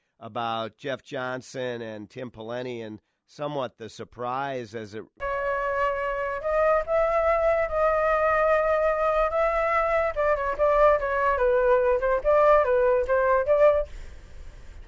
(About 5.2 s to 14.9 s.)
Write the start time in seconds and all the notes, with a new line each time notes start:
5.20 C#5
6.41 D#5
6.86 E5
7.68 D#5
9.30 E5
10.15 D5
10.35 C#5
10.58 D5
10.99 C#5
11.37 B4
12.00 C5
12.23 D5
12.64 B4
13.07 C5
13.46 D5